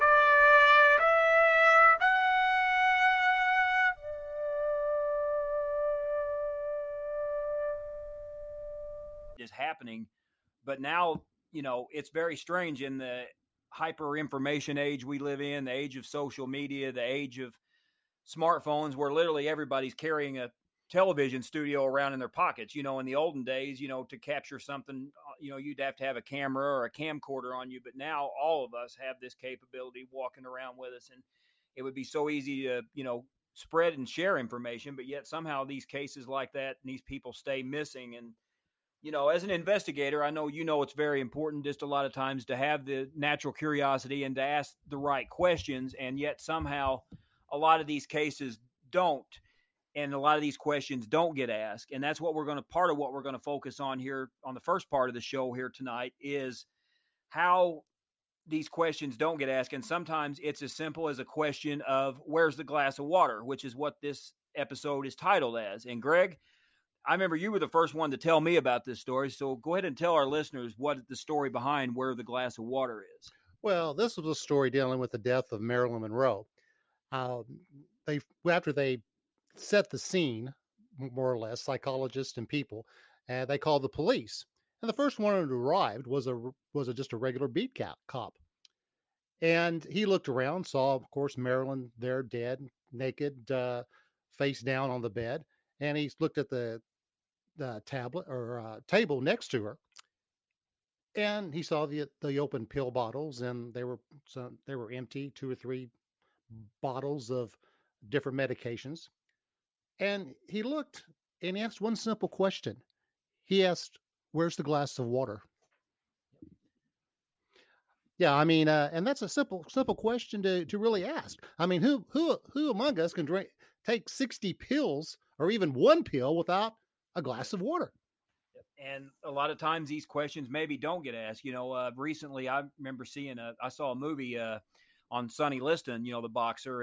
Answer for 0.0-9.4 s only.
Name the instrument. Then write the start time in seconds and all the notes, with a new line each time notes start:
trumpet
0.00 D5
0.99 E5
2.00 F#5
3.95 D5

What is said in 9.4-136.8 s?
just happening. But now, you know, it's very strange in the hyper information age we live in, the age of social media, the age of smartphones, where literally everybody's carrying a television studio around in their pockets. You know, in the olden days, you know, to capture something, Uh, you know, you'd have to have a camera or a camcorder on you. But now all of us have this capability walking around with us. And it would be so easy to, you know, spread and share information. But yet somehow these cases like that and these people stay missing. And, you know, as an investigator, I know you know it's very important just a lot of times to have the natural curiosity and to ask the right questions. And yet somehow a lot of these cases don't and a lot of these questions don't get asked and that's what we're going to part of what we're going to focus on here on the first part of the show here tonight is how these questions don't get asked and sometimes it's as simple as a question of where's the glass of water? which is what this episode is titled as and greg i remember you were the first one to tell me about this story so go ahead and tell our listeners what the story behind where the glass of water is. Well this was a story dealing with the death of marilyn monroe. Um, they after they set the scene, more or less, psychologists and people, and they called the police. And the first one who arrived was a was a, just a regular beat cop. And he looked around, saw, of course, Marilyn there, dead, naked, uh, face down on the bed, and he looked at the the tablet or uh, table next to her, and he saw the the open pill bottles, and they were some they were empty, two or three bottles of different medications. And he looked and he asked one simple question. He asked, Where's the glass of water? Yeah, I mean, uh, and that's a simple, simple question to, to really ask. I mean, who who who among us can drink take sixty pills or even one pill without a glass of water? And a lot of times these questions maybe don't get asked. You know, uh, recently I remember seeing a, I saw a movie uh, on Sonny Liston, you know, the boxer,